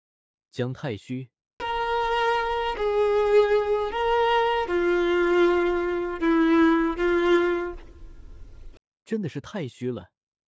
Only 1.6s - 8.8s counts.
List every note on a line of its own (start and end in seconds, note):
1.60 2.75 A#4
2.76 3.91 G#4
3.91 4.67 A#4
4.67 6.19 F4
6.19 6.96 E4
6.96 7.73 F4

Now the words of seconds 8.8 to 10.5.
真的是太虚了，